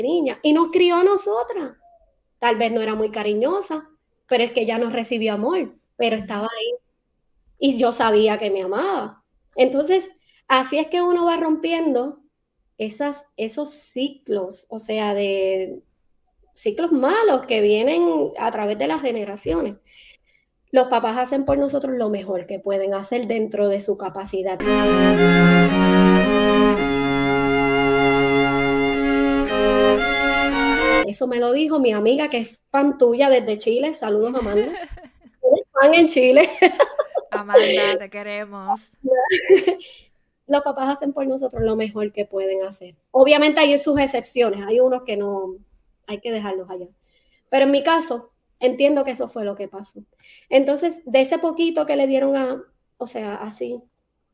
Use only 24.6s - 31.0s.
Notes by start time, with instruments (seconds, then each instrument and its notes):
24.60 cello G#3, viola C4, violin G#4 D#5
24.91 cello F#3
25.14 cello F3, viola C#4, violin F5
25.68 cello F#3, violin A#4 D#5
26.20 cello G#3, viola C4, violin G#4
26.75 cello C#3, viola C#4, violin F5
28.93 cello C#4
29.45 viola G#3, cello C4, violin D#5
29.97 cello C#4, viola C#4, violin F5
30.51 cello A#3, violin A#4 F#5
30.77 viola D#4, violin C5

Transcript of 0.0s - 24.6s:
niña y nos crió a nosotras. Tal vez no era muy cariñosa, pero es que ella nos recibió amor, pero estaba ahí. Y yo sabía que me amaba. Entonces, así es que uno va rompiendo esas, esos ciclos, o sea, de ciclos malos que vienen a través de las generaciones los papás hacen por nosotros lo mejor que pueden hacer dentro de su capacidad.